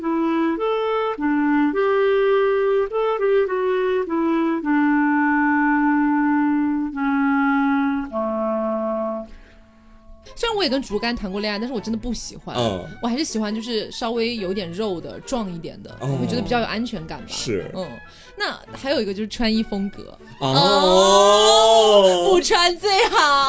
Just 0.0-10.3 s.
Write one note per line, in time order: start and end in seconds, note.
0.00 0.57 E4
0.57 1.15 A4
1.17 1.73 D4
1.73 2.88 G4
2.90 3.19 A4
3.19 3.47 G4
3.47 4.04 F#4
4.06 4.62 E4
4.62 6.92 D4
6.92 8.07 C#4
8.10 9.25 A3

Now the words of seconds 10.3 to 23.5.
虽然我也跟竹竿谈过恋爱，但是我真的不喜欢。我还是喜欢就是稍微有点肉的、壮一点的，我会觉得比较有安全感吧。是，嗯。那还有一个就是穿衣风格哦，不穿最好。